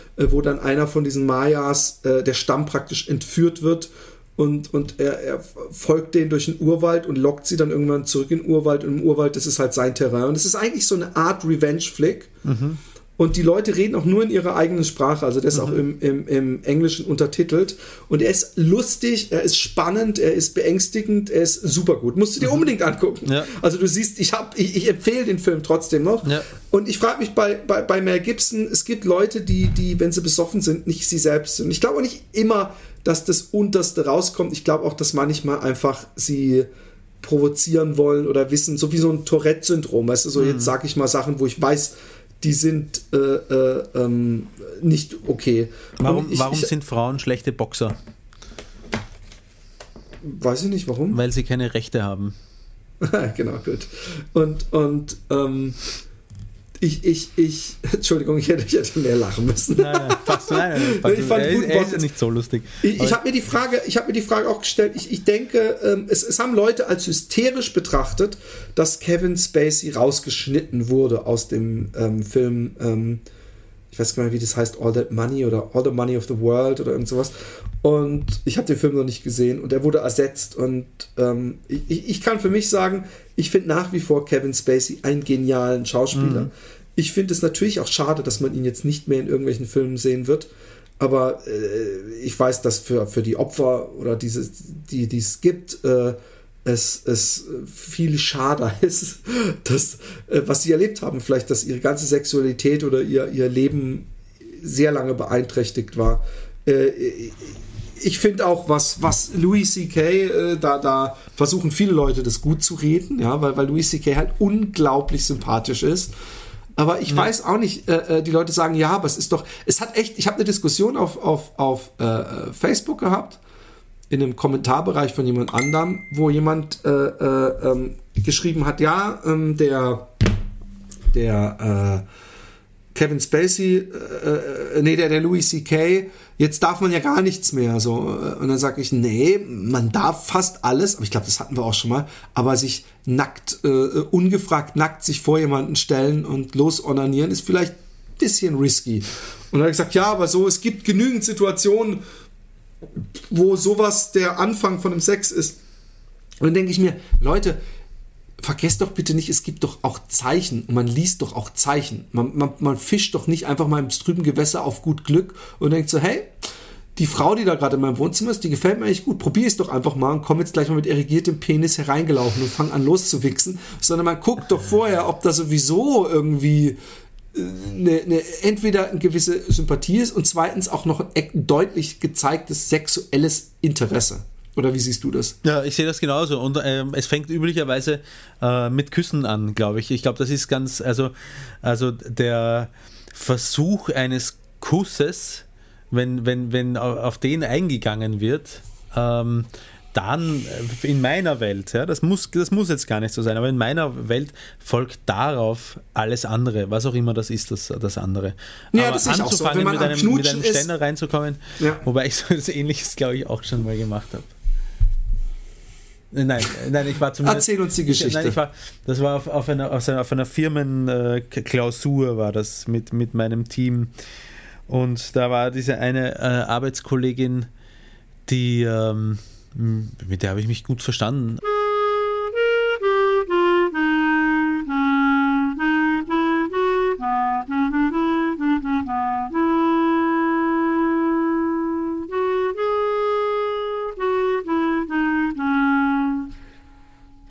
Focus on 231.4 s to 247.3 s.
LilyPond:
\new Staff \with { instrumentName = "clarinet" } { \time 4/4 \tempo 4 = 129 gis'2 ais'4 g'4 | f'4 dis'2 cis'4~ | cis'4 dis'4 e'4 fis'4 | b4 cis'8 d'8 e'4 d'8 cis'8 |
b4 e'2.~ | e'2. fis'4 | gis'2. fis'4 | e'4 dis'4 cis'2 | }